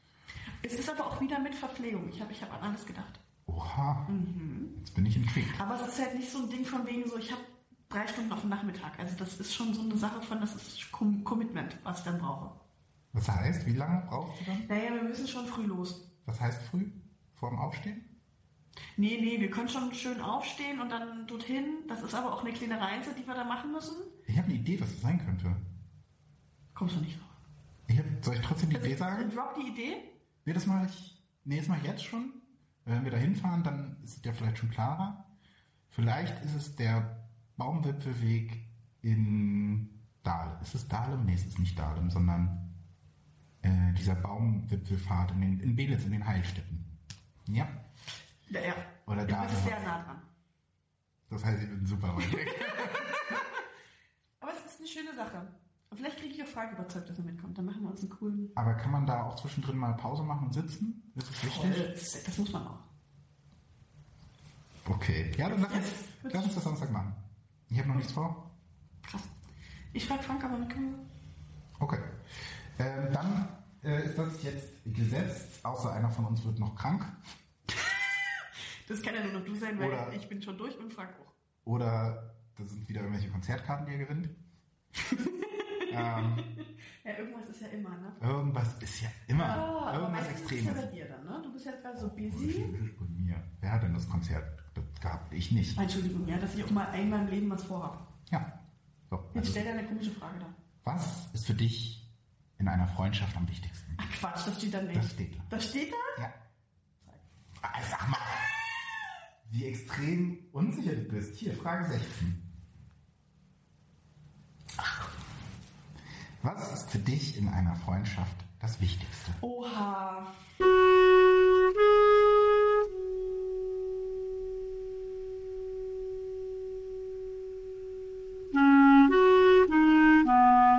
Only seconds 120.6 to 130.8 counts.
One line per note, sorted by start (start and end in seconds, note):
120.60 121.73 F#4
121.74 122.86 G#4
122.86 128.52 F#4
128.52 129.09 C#4
129.09 129.65 F#4
129.68 130.24 D#4
130.24 130.79 B3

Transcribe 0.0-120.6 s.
Es ist aber auch wieder mit Verpflegung. Ich habe ich hab an alles gedacht. Oha, Mhm. jetzt bin ich intrigued. Aber es ist halt nicht so ein Ding von wegen so, ich habe drei Stunden auf dem Nachmittag. Also das ist schon so eine Sache von, das ist Com Commitment, was ich dann brauche. Was heißt, wie lange brauchst du dann? Naja, wir müssen schon früh los. Was heißt früh? vor dem Aufstehen? Nee, nee, wir können schon schön aufstehen und dann dorthin. Das ist aber auch eine kleine Reise, die wir da machen müssen. Ich habe eine Idee, was das sein könnte. Kommst du nicht drauf? Ich hab, soll ich trotzdem die Idee sagen? Drop die Idee? Nee, das mache ich. Nee, das mache ich jetzt schon. Wenn wir da hinfahren, dann ist es ja vielleicht schon klarer. Vielleicht ist es der Baumwipfelweg in Dahlem. Ist es Dahlem? Nee, es ist nicht Dahlem, sondern äh, dieser Baumwipfelpfad in, den, in Belitz, in den Heilstätten. Ja. Ja, ja. Oder du da. bist sehr nah dran. Das heißt, ich bin super weit weg. Aber es ist eine schöne Sache. Und vielleicht kriege ich auch Frage überzeugt, dass er mitkommt. Dann machen wir uns einen coolen. Aber kann man da auch zwischendrin mal Pause machen und sitzen? Ist das wichtig? Das, das muss man auch. Okay. Ja, dann lass uns, lass uns das Samstag machen. Ich habe noch nichts vor. Krass. Ich frage Frank, aber mitkommen. Okay. Ähm, dann äh, ist das jetzt gesetzt, außer einer von uns wird noch krank. Das kann ja nur noch du sein, weil Oder- ich bin schon durch und Frank auch. Oder das sind wieder irgendwelche Konzertkarten, die er gewinnt. ähm, Ja, irgendwas ist ja immer, ne? irgendwas ist ja immer. Aber irgendwas meistens ist es ja Extremes. bei dir dann, ne? Du bist jetzt gerade so busy. Und mir. Wer hat denn das Konzert gehabt? Ich nicht. Entschuldigung, ja, dass ich auch mal einmal im Leben was vorhabe. Ja. So, Jetzt also, stell dir eine komische Frage da. was ist für dich in einer Freundschaft am wichtigsten? Ach Quatsch, das steht da nicht. Das steht da. Das steht da? Ja. Ah, Sag mal, wie extrem unsicher du bist. Hier, Frage 16. Was ist für dich in einer Freundschaft das Wichtigste? Oha.